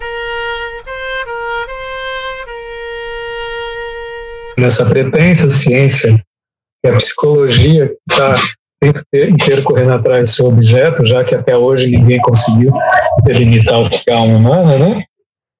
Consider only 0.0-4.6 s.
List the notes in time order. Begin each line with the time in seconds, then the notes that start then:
0.00 A#4
0.86 C5
1.25 A#4
1.67 C5
2.46 A#4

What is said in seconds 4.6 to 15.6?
nessa pretensa ciência que a psicologia está tempo inteiro correndo atrás do seu objeto, já que até hoje ninguém conseguiu delimitar o que é a alma humana, né?